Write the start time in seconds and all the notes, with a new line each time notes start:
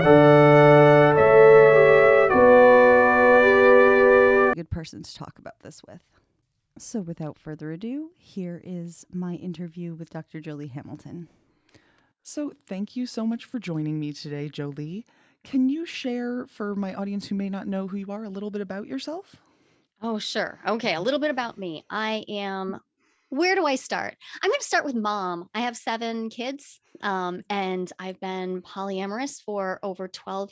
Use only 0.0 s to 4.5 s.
0.00 D3 A4 D5 F#5
1.15 A3 C#5 E5
1.72 G4
2.29 B3 F#4 B4 D5
3.42 G4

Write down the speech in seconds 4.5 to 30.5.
good person to talk about this with. So, without further ado, here is my interview with Dr. Joli Hamilton. So, thank you so much for joining me today, Joli. Can you share for my audience who may not know who you are a little bit about yourself? Oh, sure. Okay, a little bit about me. I am where do I start? I'm going to start with mom. I have seven kids, um, and I've been polyamorous for over 12